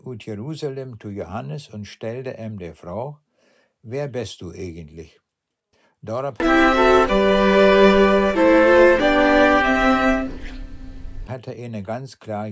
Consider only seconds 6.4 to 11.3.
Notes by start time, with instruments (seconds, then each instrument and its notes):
6.40 cello C4, viola E4, violin E5
6.46 oboe G4
6.74 viola F#4, oboe A4
7.08 cello G3, viola G4, oboe B4, violin D5
8.34 cello A3, viola E4, oboe A4, violin C5
8.65 viola F4
8.98 cello B3, viola D4, oboe G4, violin D5
9.61 cello C4, viola C4, violin E5